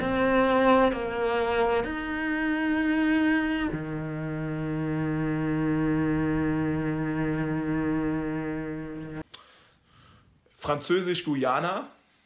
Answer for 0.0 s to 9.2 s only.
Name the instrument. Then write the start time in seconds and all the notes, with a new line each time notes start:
cello
0.00 C4
0.91 A#3
1.84 D#4
3.72 D#3